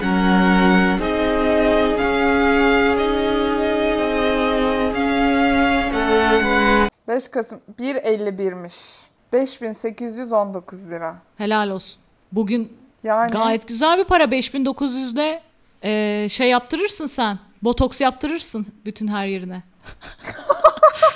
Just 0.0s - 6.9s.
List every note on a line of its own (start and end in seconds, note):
0.00 0.99 F#3
0.00 0.99 C#4
0.00 0.98 A#4
0.00 0.98 F#5
0.98 1.97 C4
0.98 1.97 D#4
0.98 5.90 G#4
0.98 1.97 D#5
1.97 2.95 C#4
1.97 3.97 C#4
1.97 2.95 F5
2.97 4.94 D#4
2.97 4.93 D#5
3.97 4.93 C4
4.93 5.91 C#4
4.93 6.89 C#4
4.93 5.92 F5
5.91 6.40 A3
5.91 6.42 A4
5.91 6.89 F#5
6.40 6.89 G#3
6.40 6.89 B4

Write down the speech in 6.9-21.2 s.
5 Kasım 1.51'miş. 5819 lira. Helal olsun. Bugün Yani gayet güzel bir para. 5900'de e, şey yaptırırsın sen. Botoks yaptırırsın bütün her yerine.